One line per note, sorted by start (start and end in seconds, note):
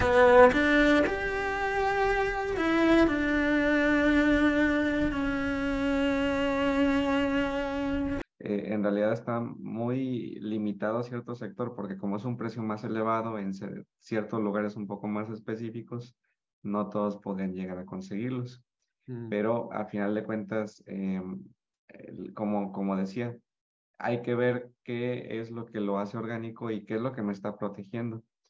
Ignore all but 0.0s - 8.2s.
0.00 0.51 B3
0.52 1.03 D4
1.06 2.56 G4
2.56 3.07 E4
3.07 5.12 D4
5.12 8.19 C#4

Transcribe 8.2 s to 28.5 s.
Eh, en realidad está muy limitado a cierto sector porque como es un precio más elevado en ciertos lugares un poco más específicos, no todos pueden llegar a conseguirlos. Mm. Pero a final de cuentas, eh, como, como decía, hay que ver qué es lo que lo hace orgánico y qué es lo que me está protegiendo.